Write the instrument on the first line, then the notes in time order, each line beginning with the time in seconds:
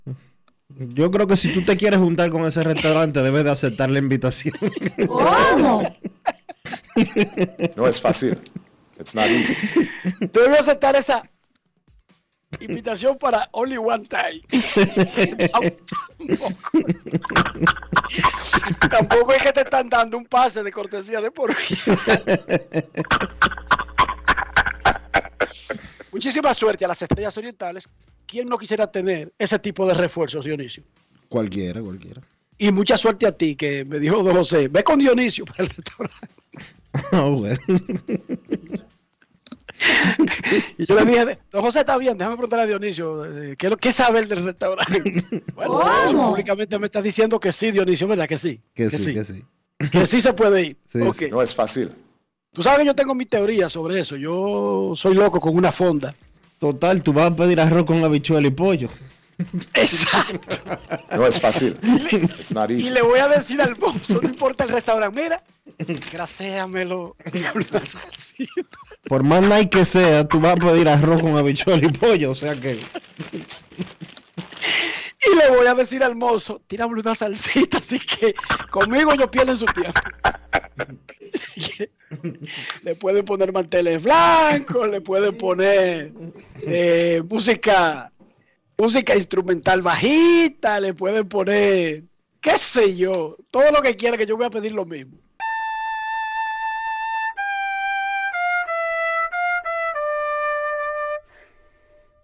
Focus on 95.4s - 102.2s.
trumpet
95.40 A5
97.36 G5
98.32 F5
98.66 E5
99.31 F5
99.64 E5
99.94 D5